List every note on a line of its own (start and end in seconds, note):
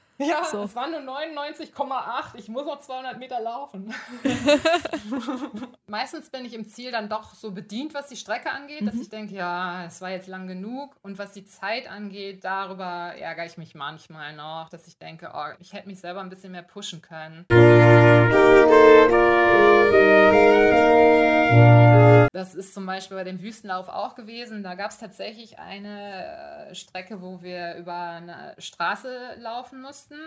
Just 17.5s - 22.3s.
17.50 18.30 A#2
17.50 18.27 D4
17.50 18.28 F4
17.50 18.69 A#4
18.27 19.52 A#3
18.27 19.07 D#4
18.27 18.69 G4
18.69 19.09 A4
18.69 19.10 C5
19.07 19.87 F4
19.07 21.90 A#4
19.07 19.91 D5
19.52 19.90 G#3
19.90 20.30 G3
19.90 21.50 D#4
19.90 20.31 D#5
20.30 20.70 G#3
20.30 20.52 F5
20.52 20.71 F#5
20.71 21.50 A#3
20.71 22.28 F5
21.50 22.28 A#2
21.50 22.28 D4
21.90 22.28 G#4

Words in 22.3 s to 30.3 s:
Das ist zum Beispiel bei dem Wüstenlauf auch gewesen. Da gab es tatsächlich eine äh, Strecke, wo wir über eine Straße laufen mussten.